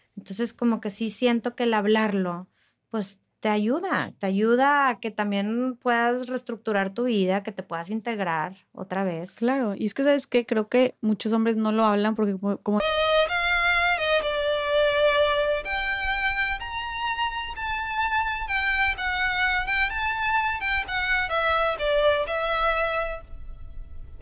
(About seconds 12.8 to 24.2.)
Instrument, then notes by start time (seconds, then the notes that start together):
violin
12.80 D#5
13.28 F5
13.97 D#5
14.22 D5
15.64 G5
16.59 A#5
17.56 A5
18.47 G5
18.97 F#5
19.66 G5
19.90 A5
20.60 G5
20.88 F#5
21.29 E5
21.78 D5
22.26 E5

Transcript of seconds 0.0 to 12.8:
Entonces, como que sí siento que el hablarlo, pues te ayuda, te ayuda a que también puedas reestructurar tu vida, que te puedas integrar otra vez. Claro, y es que sabes que creo que muchos hombres no lo hablan porque como,